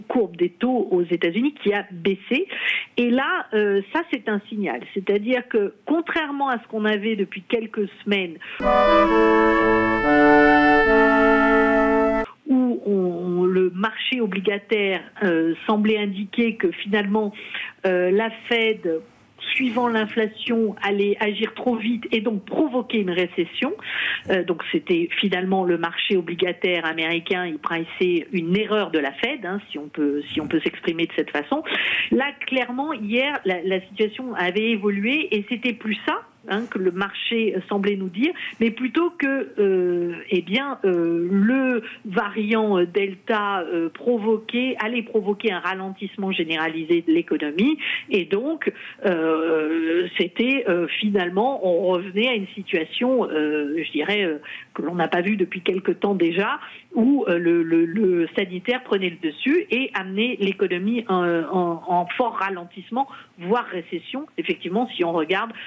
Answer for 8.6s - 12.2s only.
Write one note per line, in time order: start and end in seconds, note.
8.60 9.08 G#3
8.60 8.85 B3
8.60 9.07 B4
8.60 9.05 D5
8.86 10.02 E4
9.05 9.55 A3
9.05 12.24 A4
9.05 9.99 C#5
9.56 10.01 A2
10.01 10.83 D3
10.01 10.84 D4
10.01 10.84 F#5
10.84 12.24 A3
10.84 12.24 C#4
10.84 12.24 E5